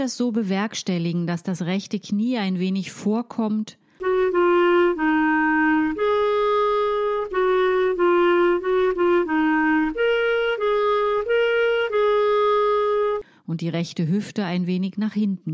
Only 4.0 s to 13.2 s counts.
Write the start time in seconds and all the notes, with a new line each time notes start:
4.00 F#4
4.31 F4
4.95 D#4
5.95 G#4
7.31 F#4
7.95 F4
8.60 F#4
8.95 F4
9.25 D#4
9.94 A#4
10.58 G#4
11.25 A#4
11.89 G#4